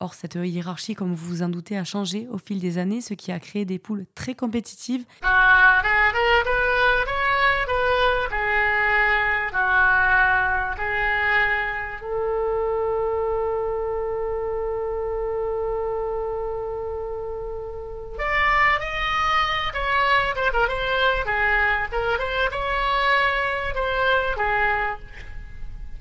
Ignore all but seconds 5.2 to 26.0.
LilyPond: \new Staff \with { instrumentName = "oboe" } { \time 4/4 \tempo 4 = 97 fis'4 gis'8 ais'8 b'4 cis''4 | b'4 gis'2 fis'4~ | fis'4 gis'2 a'4~ | a'1~ |
a'1~ | a'4 d''4 dis''4. cis''8~ | cis''8 c''16 ais'16 c''4 gis'4 ais'8 c''8 | cis''2 c''4 gis'4 | }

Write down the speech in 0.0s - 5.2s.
Or, cette hiérarchie, comme vous vous en doutez, a changé au fil des années, ce qui a créé des poules très compétitives